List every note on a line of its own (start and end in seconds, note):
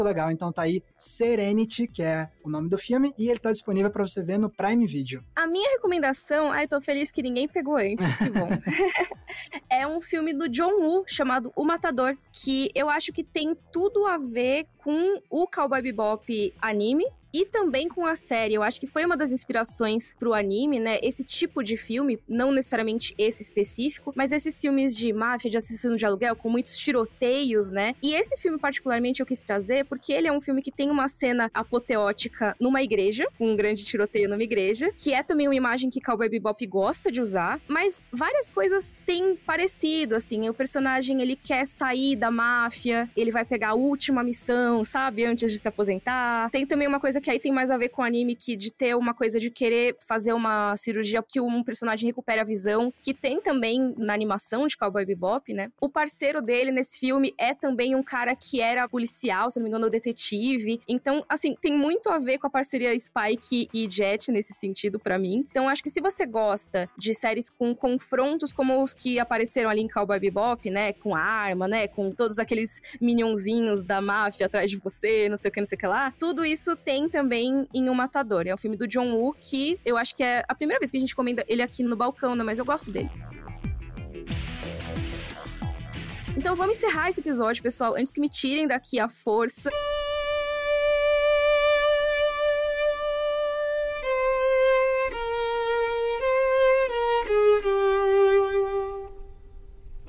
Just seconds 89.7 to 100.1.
89.70 94.02 D5
94.02 95.11 C5
95.12 96.20 A#4
96.20 96.89 C5
96.89 97.25 A#4
97.27 97.63 G#4
97.63 99.07 G4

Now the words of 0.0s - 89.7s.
legal. Então tá aí Serenity, que é o nome do filme, e ele tá disponível para você ver no Prime Video. A minha recomendação, ai, tô feliz que ninguém pegou antes, que bom. é um filme do John Woo chamado O Matador, que eu acho que tem tudo a ver com o Cowboy Bebop anime, e também com a série. Eu acho que foi uma das inspirações pro anime, né? Esse tipo de filme, não necessariamente esse específico, mas esses filmes de máfia, de assassino de aluguel, com muitos tiroteios, né? E esse filme, particularmente, eu quis trazer porque ele é um filme que tem uma cena apoteótica numa igreja, com um grande tiroteio numa igreja, que é também uma imagem que Cowboy Bebop gosta de usar, mas várias coisas têm parecido, assim. O personagem, ele quer sair da máfia, ele vai pegar a última missão, sabe? Antes de se aposentar. Tem também uma coisa que aí tem mais a ver com anime que de ter uma coisa de querer fazer uma cirurgia que um personagem recupere a visão, que tem também na animação de Cowboy Bebop, né? O parceiro dele nesse filme é também um cara que era policial, se não me engano, detetive. Então, assim, tem muito a ver com a parceria Spike e Jet nesse sentido para mim. Então, acho que se você gosta de séries com confrontos como os que apareceram ali em Cowboy Bebop, né, com arma, né, com todos aqueles minionzinhos da máfia atrás de você, não sei o que, não sei o que lá, tudo isso tem também em O Matador. É um filme do John Woo que eu acho que é a primeira vez que a gente comenta ele aqui no balcão, né? Mas eu gosto dele. Então vamos encerrar esse episódio, pessoal, antes que me tirem daqui a força.